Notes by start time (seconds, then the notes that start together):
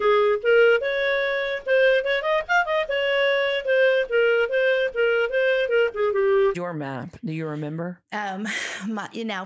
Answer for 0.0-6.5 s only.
0.00 G#4
0.42 A#4
0.81 C#5
1.65 C5
2.04 C#5
2.22 D#5
2.48 F5
2.65 D#5
2.88 C#5
3.65 C5
4.09 A#4
4.49 C5
4.94 A#4
5.29 C5
5.68 A#4
5.94 G#4
6.12 G4